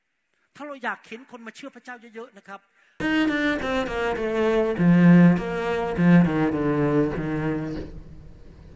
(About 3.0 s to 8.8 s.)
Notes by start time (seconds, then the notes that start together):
3.00 D#4
3.28 D4
3.62 C4
3.86 A#3
4.16 A3
4.78 F3
5.37 A#3
5.97 F3
6.25 D#3
6.52 D3
7.17 D#3